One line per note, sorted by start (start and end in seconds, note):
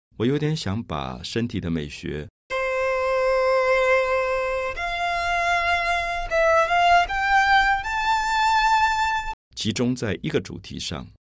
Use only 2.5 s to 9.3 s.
2.50 4.74 C5
4.76 6.28 F5
6.30 6.68 E5
6.68 7.06 F5
7.08 7.83 G5
7.83 9.34 A5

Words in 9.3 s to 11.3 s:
集中在一个主题上，